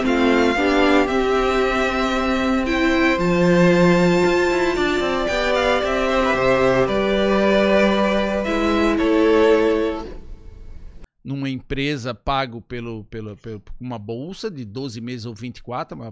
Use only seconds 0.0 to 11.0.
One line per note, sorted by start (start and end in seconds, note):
0.00 0.55 A3
0.00 0.53 C4
0.00 0.58 F4
0.00 1.07 F5
0.55 1.07 B3
0.55 1.07 D4
0.55 2.67 G4
1.07 2.65 C4
1.07 3.18 C4
1.07 2.65 E5
2.66 3.18 E4
2.66 4.75 C5
2.66 3.18 G5
3.18 4.23 F3
3.18 5.28 F4
3.18 5.26 A5
4.24 4.50 F4
4.50 4.76 E4
4.75 4.99 D4
4.75 6.07 D5
4.99 5.26 C4
5.26 5.81 B3
5.26 8.45 G4
5.26 5.52 G5
5.54 5.81 F5
5.83 6.34 C4
5.83 6.88 E5
6.08 6.21 C5
6.24 6.35 B4
6.34 6.87 C3
6.34 6.86 C5
6.86 8.45 G3
6.86 8.96 B4
6.86 8.44 D5
8.44 8.99 G#3
8.44 10.03 E4
8.44 8.96 E5
8.97 10.04 A3
8.97 10.03 A4
8.97 10.03 C#5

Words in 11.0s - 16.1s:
numa empresa pago pelo, pelo, pelo uma bolsa de 12 meses ou 24, a maior